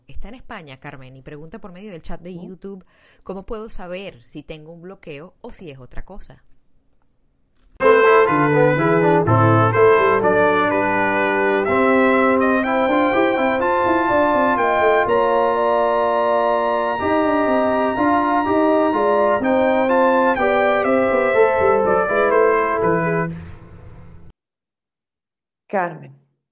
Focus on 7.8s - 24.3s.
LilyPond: <<
  \new Staff \with { instrumentName = "trumpet" } { \time 4/4 \tempo 4 = 124 c''4 b'2 a'4 | c''4 d''4 b'2 | e''4. dis''8 g''2 | a''2 g''4 ais''4~ |
ais''1~ | ais''1 | g''4 a''4 g''4 e''4~ | e''4 d''4 c''4 b'4 | }
  \new Staff \with { instrumentName = "horn" } { \time 4/4 b'8 a'4. gis'4 e'4 | a'2 g'2~ | g'2 c''2~ | c''4 d''4 dis''4 cis''4 |
d''2. dis''4~ | dis''4 f''4 dis''4 d''4 | c''2 d''4 c''4~ | c''4. b'4 a'4 gis'8 | }
  \new Staff \with { instrumentName = "trombone" } { \time 4/4 c'8 e'8 f'8 b8 e'8 d'8 c'4 | e'4 d'2. | c'2 e'8 f'8 g'8 e'8 | f'1~ |
f'2. g'4~ | g'4 f'4 g'4 f'4 | dis'4 f'4 g'2 | a'4. e'2~ e'8 | }
  \new Staff \with { instrumentName = "tuba" } { \time 4/4 a4 d4 e4 a,4 | a8 g8 fis4 g2 | c'2~ c'8 d'8 e'8 c'8 | f'8 e'8 d'8 c'8 ais8 a8 ais4~ |
ais2. dis'8 d'8 | c'4 d'4 dis'4 gis4 | c'2 b4 c'8 b8 | a8 g8 fis8 gis8 a4 e4 | }
>>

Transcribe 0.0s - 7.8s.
Está en España, Carmen, y pregunta por medio del chat de YouTube, ¿cómo puedo saber si tengo un bloqueo o si es otra cosa?